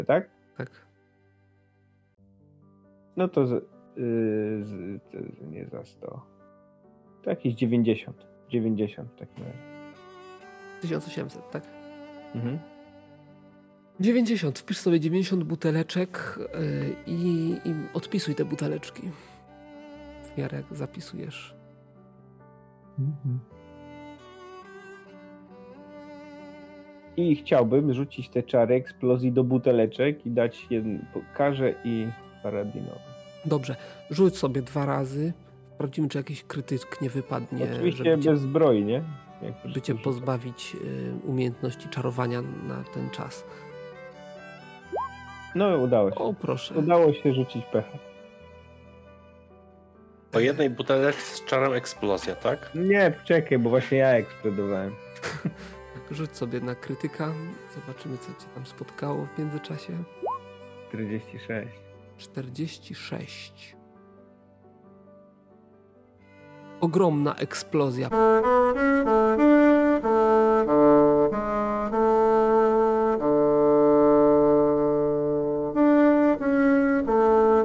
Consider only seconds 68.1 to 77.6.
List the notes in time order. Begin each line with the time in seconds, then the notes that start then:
68.10 A3
68.42 B3
68.74 C#4
69.04 A3
69.36 D4
70.02 A3
70.65 D3
71.30 G#3
71.90 A3
73.18 D3
75.73 D4
76.39 C#4
77.06 A3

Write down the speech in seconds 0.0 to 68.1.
tak? Tak. No to z, yy, z, to nie za 100. To jakieś 90. 90 w takim razie. 1800, tak? Mhm. 90. Wpisz sobie 90 buteleczek yy, i, i odpisuj te buteleczki. Jak zapisujesz. Mhm. I chciałbym rzucić te czary eksplozji do buteleczek i dać jeden karze i paradinowi. Dobrze, rzuć sobie dwa razy. Sprawdzimy, czy jakiś krytyk nie wypadnie, Oczywiście żeby cię, bez zbroi, nie? Żeby cię rzucam. pozbawić y, umiejętności czarowania na ten czas. No udało się. O, proszę. Udało się rzucić pecha. Po jednej buteleczce z czarem eksplozja, tak? Nie, czekaj, bo właśnie ja eksplodowałem. Rzuć sobie na krytyka. Zobaczymy, co cię tam spotkało w międzyczasie. 46. 46. Ogromna eksplozja